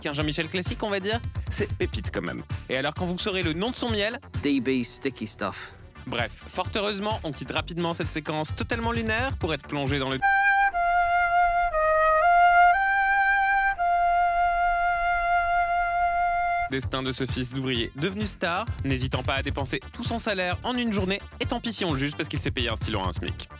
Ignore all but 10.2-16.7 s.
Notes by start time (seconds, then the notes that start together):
10.21 G5
10.72 F5
11.71 D#5
12.21 F5
12.72 G5
13.77 F5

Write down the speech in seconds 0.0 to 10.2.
qu'un Jean-Michel classique on va dire, c'est pépite quand même. Et alors quand vous saurez le nom de son miel... DB Sticky Stuff. Bref, fort heureusement, on quitte rapidement cette séquence totalement lunaire pour être plongé dans le